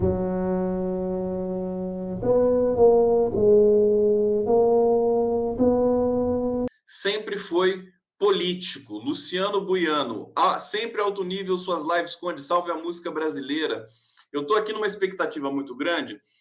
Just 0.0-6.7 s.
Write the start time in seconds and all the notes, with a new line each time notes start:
0.00 F#3
2.22 B3
2.75 A#3
3.35 G#3
4.45 A#3
5.58 B3